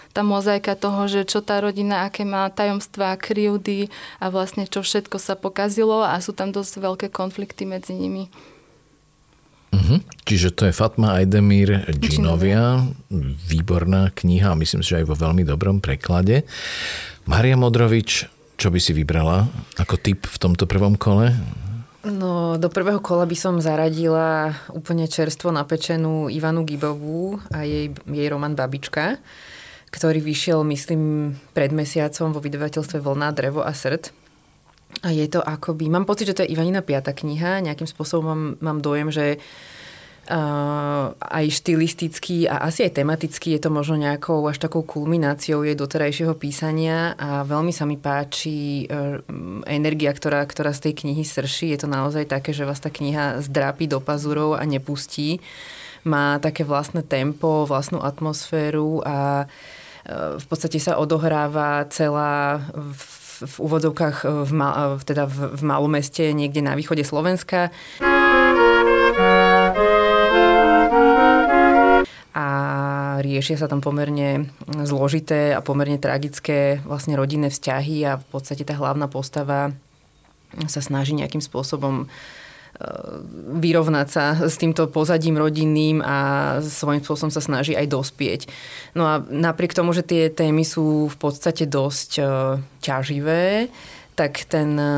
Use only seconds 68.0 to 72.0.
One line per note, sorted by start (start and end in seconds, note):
68.00 68.28 C#4
68.00 69.13 F4
68.00 68.55 G#4
68.00 69.13 C#5
68.30 68.58 C4
68.55 69.15 A#3
68.55 68.83 A#4
68.86 69.12 C5
69.12 69.74 F#3
69.12 69.71 A#4
69.12 69.70 C#5
69.12 69.73 F#5
69.73 70.28 G#3
69.73 70.31 G#4
69.73 70.89 C5
69.73 70.30 D#5
70.28 70.86 A3
70.28 70.58 F4
70.28 70.90 F5
70.58 70.87 D#4
70.89 71.14 A#3
70.89 71.16 C#4
70.89 71.47 A#4
70.89 71.42 F#5
71.14 71.43 C4
71.14 71.45 D#4
71.42 72.04 C#4
71.42 71.74 G#4
71.42 71.99 F5
71.49 71.78 F4
71.74 72.04 F#4
71.74 72.03 A#4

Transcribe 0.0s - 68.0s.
tá mozaika toho, že čo tá rodina, aké má tajomstvá, kryjúdy a vlastne čo všetko sa pokazilo a sú tam dosť veľké konflikty medzi nimi. Uh-huh. Čiže to je Fatma Aydemir Džinovia, výborná kniha, myslím si, že aj vo veľmi dobrom preklade. Maria Modrovič, čo by si vybrala ako typ v tomto prvom kole? No, do prvého kola by som zaradila úplne čerstvo napečenú Ivanu Gibovú a jej, jej román Babička, ktorý vyšiel, myslím, pred mesiacom vo vydavateľstve Vlna, Drevo a srd. A je to akoby, mám pocit, že to je Ivanina piata kniha, nejakým spôsobom mám, mám dojem, že Uh, aj štilisticky a asi aj tematicky je to možno nejakou až takou kulmináciou jej doterajšieho písania a veľmi sa mi páči uh, energia, ktorá, ktorá z tej knihy srší. Je to naozaj také, že vás tá kniha zdrápi do pazurov a nepustí. Má také vlastné tempo, vlastnú atmosféru a uh, v podstate sa odohráva celá v, v úvodzovkách v, teda v, v malom meste niekde na východe Slovenska